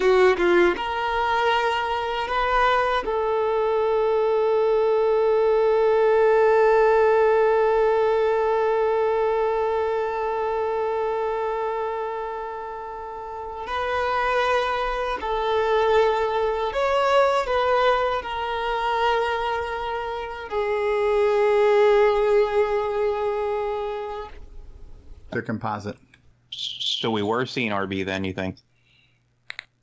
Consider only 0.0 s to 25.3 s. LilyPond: \new Staff \with { instrumentName = "violin" } { \time 4/4 \tempo 4 = 79 fis'8 f'8 ais'2 b'4 | a'1~ | a'1~ | a'1~ |
a'2 b'2 | a'2 cis''4 b'4 | ais'2. gis'4~ | gis'1 | }